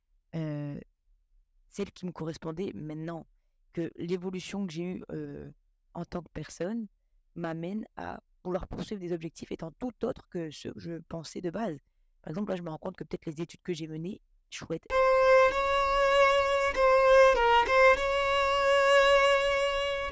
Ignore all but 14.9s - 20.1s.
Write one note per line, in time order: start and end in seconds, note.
14.90 15.51 C5
15.51 16.73 C#5
16.75 17.35 C5
17.35 17.65 A#4
17.67 17.96 C5
17.96 20.11 C#5